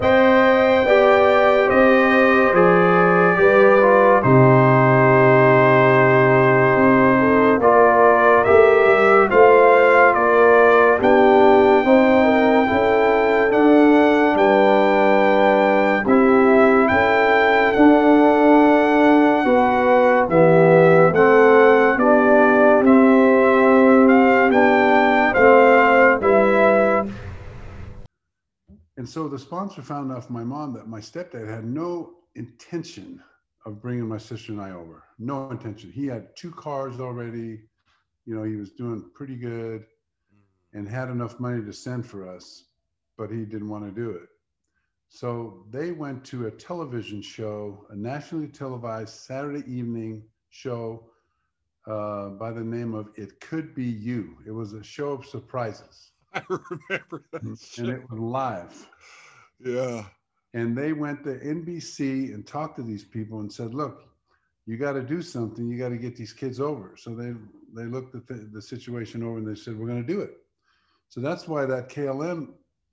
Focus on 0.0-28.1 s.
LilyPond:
<<
  \new Staff \with { instrumentName = "trumpet" } { \time 4/4 \tempo 4 = 71 g''2 dis''4 d''4~ | d''4 c''2.~ | c''4 d''4 e''4 f''4 | d''4 g''2. |
fis''4 g''2 e''4 | g''4 fis''2. | e''4 fis''4 d''4 e''4~ | e''8 f''8 g''4 f''4 e''4 | }
  \new Staff \with { instrumentName = "horn" } { \time 4/4 dis''4 d''4 c''2 | b'4 g'2.~ | g'8 a'8 ais'2 c''4 | ais'4 g'4 c''8 ais'8 a'4~ |
a'4 b'2 g'4 | a'2. b'4 | g'4 a'4 g'2~ | g'2 c''4 b'4 | }
  \new Staff \with { instrumentName = "trombone" } { \time 4/4 c''4 g'2 gis'4 | g'8 f'8 dis'2.~ | dis'4 f'4 g'4 f'4~ | f'4 d'4 dis'4 e'4 |
d'2. e'4~ | e'4 d'2 fis'4 | b4 c'4 d'4 c'4~ | c'4 d'4 c'4 e'4 | }
  \new Staff \with { instrumentName = "tuba" } { \time 4/4 c'4 b4 c'4 f4 | g4 c2. | c'4 ais4 a8 g8 a4 | ais4 b4 c'4 cis'4 |
d'4 g2 c'4 | cis'4 d'2 b4 | e4 a4 b4 c'4~ | c'4 b4 a4 g4 | }
>>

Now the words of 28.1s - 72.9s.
And so the sponsor found out from my mom that my stepdad had no intention of bringing my sister and I over. No intention. He had two cars already. You know, he was doing pretty good and had enough money to send for us, but he didn't want to do it. So they went to a television show, a nationally televised Saturday evening show uh, by the name of It Could Be You. It was a show of surprises, I remember that. and it was live. yeah. And they went to NBC and talked to these people and said, "Look, you got to do something. You got to get these kids over." So they they looked at the, the situation over and they said, "We're going to do it." So that's why that KLM